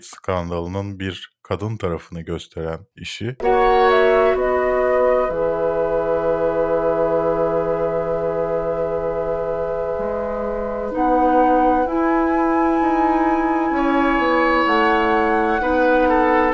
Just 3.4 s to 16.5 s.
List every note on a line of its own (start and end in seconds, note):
3.40 4.34 A#3
3.40 5.27 F#4
3.40 4.36 C#5
3.40 3.89 F#5
3.89 4.36 E5
4.34 5.28 B3
4.34 13.74 B4
4.34 5.30 D#5
5.27 9.97 E3
5.27 10.90 G#4
5.27 10.92 E5
9.98 10.92 G#3
10.91 11.85 B3
10.91 11.84 D#4
10.91 11.86 F#5
11.85 12.79 E4
11.85 15.60 E4
11.85 14.65 G#5
12.81 13.70 D#4
13.70 14.17 C#4
13.70 15.61 C#5
14.17 14.64 B3
14.65 15.60 A3
14.65 16.53 F#5
15.60 16.53 B3
15.60 16.53 D#4
15.60 16.08 B4
16.08 16.53 A4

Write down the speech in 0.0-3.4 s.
skandalının bir kadın tarafını gösteren işi.